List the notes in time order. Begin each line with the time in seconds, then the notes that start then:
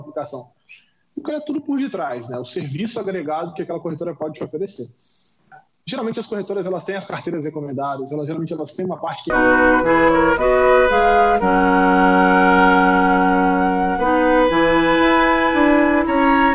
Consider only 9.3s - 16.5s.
9.30 B2 D#4 F#4 B4
9.82 E3 E4 G#4
10.08 A#4 C#5
10.36 B3 F#4 B4 D#5
10.88 G#3 G#4 F5
11.39 F#3 C#4 A#4 F#5
13.98 B3 D#4 B4
14.48 E3 E4 G#5
14.99 E4
15.54 D4
16.06 C#4 C#5 A#5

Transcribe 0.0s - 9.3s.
aplicação. Eu quero tudo por detrás, né? O serviço agregado que aquela corretora pode te oferecer. Geralmente as corretoras elas têm as carteiras recomendadas, elas geralmente elas têm uma parte que